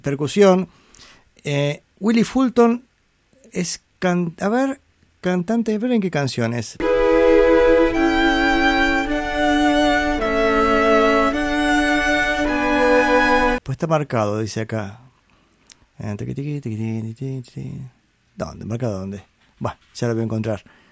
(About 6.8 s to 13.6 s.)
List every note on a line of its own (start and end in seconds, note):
6.80 9.06 E4
6.80 7.96 E4
6.80 7.91 G#4
6.80 7.93 B4
7.91 9.05 C#4
7.91 12.44 A4
7.91 9.06 G5
9.05 10.18 D4
9.05 10.17 D4
9.05 10.20 F#5
10.17 11.31 A3
10.17 11.33 E5
10.24 11.32 C#4
11.32 13.58 D4
11.32 12.46 D4
11.32 12.46 F#5
12.44 13.58 B3
12.44 13.57 B4
12.44 13.58 G#5